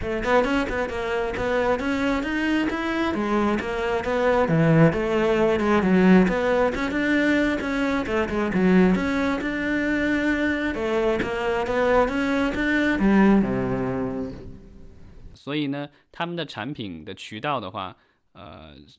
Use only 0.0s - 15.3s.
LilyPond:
\new Staff \with { instrumentName = "cello" } { \time 4/4 \tempo 4 = 134 a8 b8 cis'8 b8 ais4 b4 | cis'4 dis'4 e'4 gis4 | ais4 b4 e4 a4~ | a8 gis8 fis4 b4 cis'8 d'8~ |
d'4 cis'4 a8 gis8 fis4 | cis'4 d'2. | a4 ais4 b4 cis'4 | d'4 g4 c2 | }